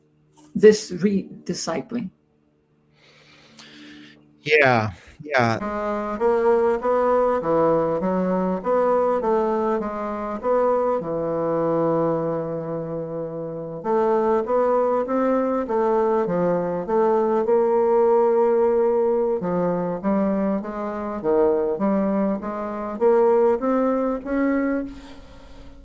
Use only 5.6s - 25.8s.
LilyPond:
\new Staff \with { instrumentName = "bassoon" } { \time 4/4 \tempo 4 = 100 gis4 ais4 b4 e4 | fis4 b4 a4 gis4 | b4 e2.~ | e4.~ e16 a4 b4 c'16~ |
c'8. a4 f4 a4 ais16~ | ais2. f4 | g4 gis4 dis4 g4 | gis4 ais4 c'4 cis'4 | }